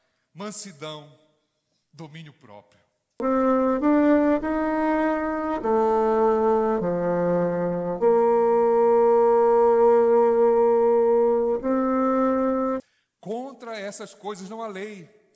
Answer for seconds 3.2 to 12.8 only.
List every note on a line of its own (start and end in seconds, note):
3.20 3.80 C4
3.80 4.40 D4
4.41 5.61 D#4
5.62 6.79 A3
6.79 7.99 F3
7.99 11.59 A#3
11.61 12.80 C4